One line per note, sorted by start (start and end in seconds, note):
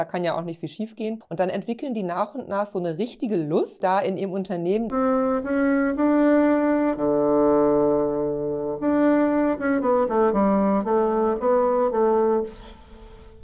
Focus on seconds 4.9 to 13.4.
4.90 5.42 C4
5.43 5.95 C#4
5.95 6.96 D4
6.96 8.77 D3
8.80 9.57 D4
9.58 9.80 C#4
9.80 10.06 B3
10.08 10.32 A3
10.32 10.84 G3
10.84 11.36 A3
11.39 11.90 B3
11.90 12.42 A3